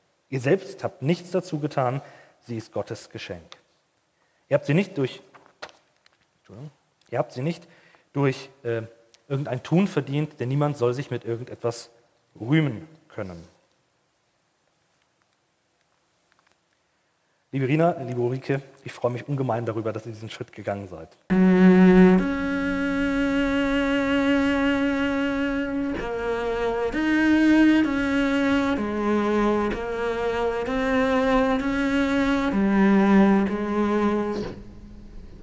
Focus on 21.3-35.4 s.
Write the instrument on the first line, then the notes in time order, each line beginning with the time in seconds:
cello
21.30 F#3
22.19 C#4
26.00 A#3
26.93 D#4
27.84 C#4
28.77 G#3
29.72 A#3
30.66 C4
31.60 C#4
32.52 G3
33.48 G#3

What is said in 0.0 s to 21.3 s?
Ihr selbst habt nichts dazu getan, sie ist Gottes Geschenk. Ihr habt sie nicht durch, ihr habt sie nicht durch äh, irgendein Tun verdient, denn niemand soll sich mit irgendetwas rühmen können. Liebe Rina, liebe Ulrike, ich freue mich ungemein darüber, dass ihr diesen Schritt gegangen seid.